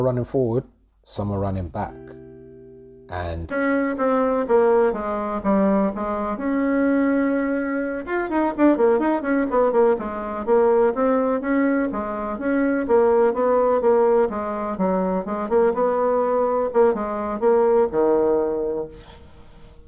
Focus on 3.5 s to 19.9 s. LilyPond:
\new Staff \with { instrumentName = "bassoon" } { \time 4/4 \tempo 4 = 125 cis'4 c'4 ais4 gis4 | g4 gis4 cis'2~ | cis'4. f'8 dis'8 d'8 ais8 dis'8 | cis'8 b8 ais8 gis4 ais4 c'8~ |
c'8 cis'4 gis4 cis'4 ais8~ | ais8 b4 ais4 gis4 fis8~ | fis8 gis8 ais8 b2 ais8 | gis4 ais4 dis2 | }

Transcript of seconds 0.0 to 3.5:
running forward, some are running back, and